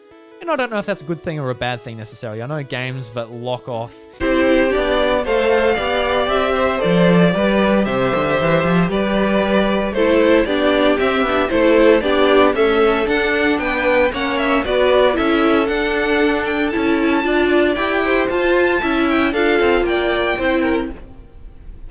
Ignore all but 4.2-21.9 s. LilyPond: <<
  \new Staff \with { instrumentName = "violin" } { \time 4/4 \tempo 4 = 115 c''4 d''4 f''2 | e''4 d''2 e''4~ | e''4 d''2 c''4 | d''4 e''4 c''4 d''4 |
e''4 fis''4 g''4 fis''8 e''8 | d''4 e''4 fis''4. g''8 | a''2 g''4 a''4~ | a''8 g''8 f''4 g''2 | }
  \new Staff \with { instrumentName = "violin" } { \time 4/4 g'2 c''4 d''4~ | d''8 c''4. b'4 c''4~ | c''4 b'2 a'4 | g'2 a'4 g'4 |
a'2 b'4 cis''4 | b'4 a'2.~ | a'4 d''4. c''4. | e''4 a'4 d''4 c''8 ais'8 | }
  \new Staff \with { instrumentName = "viola" } { \time 4/4 e'4 d'4 a'4 g'4~ | g'4 a'4 g'2~ | g'2. e'4 | d'4 c'8 d'8 e'4 d'4 |
a4 d'2 cis'4 | fis'4 e'4 d'2 | e'4 f'4 g'4 f'4 | e'4 f'2 e'4 | }
  \new Staff \with { instrumentName = "cello" } { \time 4/4 c'4 b4 a4 b4 | c'4 f4 g4 c8 d8 | e8 f8 g2 a4 | b4 c'8 b8 a4 b4 |
cis'4 d'4 b4 ais4 | b4 cis'4 d'2 | cis'4 d'4 e'4 f'4 | cis'4 d'8 c'8 ais4 c'4 | }
>>